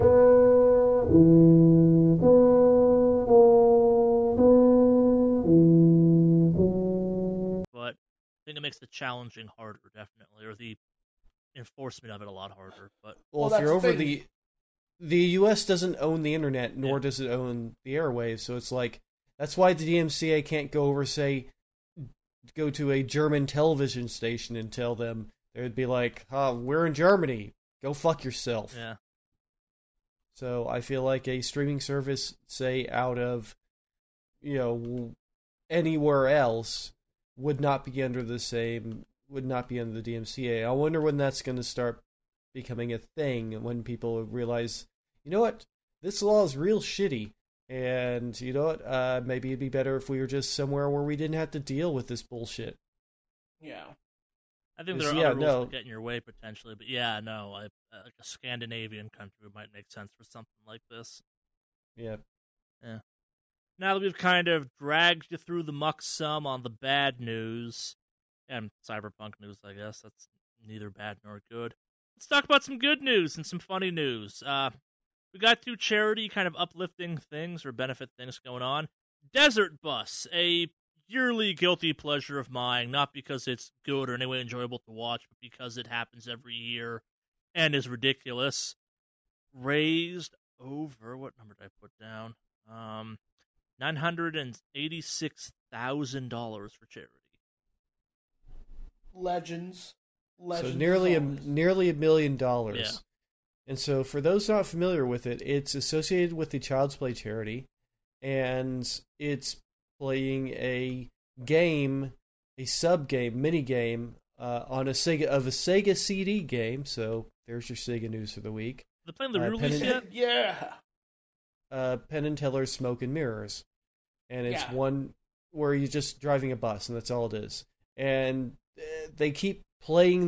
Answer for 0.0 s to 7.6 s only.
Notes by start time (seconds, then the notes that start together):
0.00 B3
1.09 E3
2.21 B3
3.27 A#3
4.37 B3
5.44 E3
6.56 F#3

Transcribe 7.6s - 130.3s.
but I think it makes the challenging harder, definitely, or the enforcement of it a lot harder. But well, well if you're over the, the the U.S. doesn't own the internet, nor yeah. does it own the airwaves. So it's like that's why the DMCA can't go over say go to a German television station and tell them, they would be like, oh, we're in Germany. Go fuck yourself. Yeah. So I feel like a streaming service, say, out of, you know, anywhere else would not be under the same, would not be under the DMCA. I wonder when that's going to start becoming a thing, when people realize, you know what, this law is real shitty, and you know what, uh, maybe it'd be better if we were just somewhere where we didn't have to deal with this bullshit. Yeah. I think there are Yeah, other rules no. that get in your way potentially, but yeah, no, I, uh, like a Scandinavian country might make sense for something like this. Yeah, yeah. Now that we've kind of dragged you through the muck some on the bad news and cyberpunk news, I guess that's neither bad nor good. Let's talk about some good news and some funny news. Uh, we got two charity kind of uplifting things or benefit things going on. Desert Bus, a yearly guilty pleasure of mine, not because it's good or in any way enjoyable to watch, but because it happens every year and is ridiculous. Raised over what number did I put down? Um, nine hundred and eighty-six thousand dollars for charity. Legends. Legends. so nearly a nearly a million dollars. Yeah. And so, for those not familiar with it, it's associated with the Child's Play charity, and it's playing a game, a sub game, mini game uh, on a Sega of a Sega CD game. So there's your Sega news for the week. They playing the Uh, release Penn yet? yeah. Uh, Penn and Teller's Smoke and Mirrors, and it's Yeah. one where you're just driving a bus, and that's all it is. And uh, they keep playing